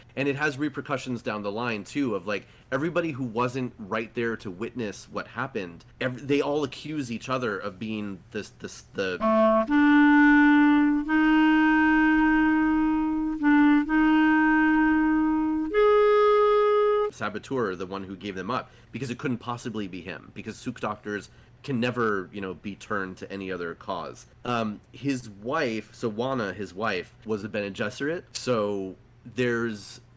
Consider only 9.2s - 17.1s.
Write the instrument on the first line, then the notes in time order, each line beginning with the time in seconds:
clarinet
9.20 A3
9.68 D4
11.05 D#4
13.39 D4
13.85 D#4
15.71 G#4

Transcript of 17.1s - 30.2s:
saboteur the one who gave them up because it couldn't possibly be him because Suk doctors can never you know be turned to any other cause. Um his wife so Wanna his wife was a bene gesserit so there's